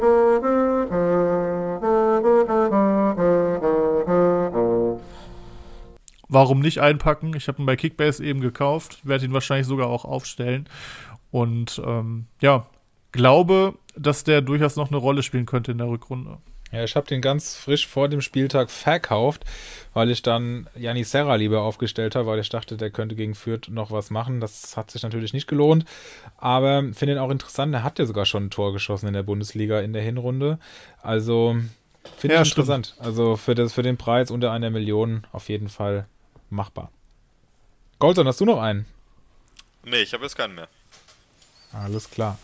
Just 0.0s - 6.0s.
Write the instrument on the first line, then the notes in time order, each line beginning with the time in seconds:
bassoon
0.00 A#3
0.41 C4
0.90 F3
1.80 A3
2.22 A#3
2.47 A3
2.69 G3
3.16 F3
3.60 D#3
4.05 F3
4.51 A#2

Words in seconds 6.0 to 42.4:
Warum nicht einpacken? Ich habe ihn bei Kickbase eben gekauft, werde ihn wahrscheinlich sogar auch aufstellen. Und ähm, ja, glaube, dass der durchaus noch eine Rolle spielen könnte in der Rückrunde. Ja, ich habe den ganz frisch vor dem Spieltag verkauft, weil ich dann Janni Serra lieber aufgestellt habe, weil ich dachte, der könnte gegen Fürth noch was machen. Das hat sich natürlich nicht gelohnt, aber finde ihn auch interessant. Er hat ja sogar schon ein Tor geschossen in der Bundesliga in der Hinrunde. Also finde ja, ich interessant. Stimmt. Also für, das, für den Preis unter einer Million auf jeden Fall machbar. Goldson, hast du noch einen? Nee, ich habe jetzt keinen mehr. Alles klar.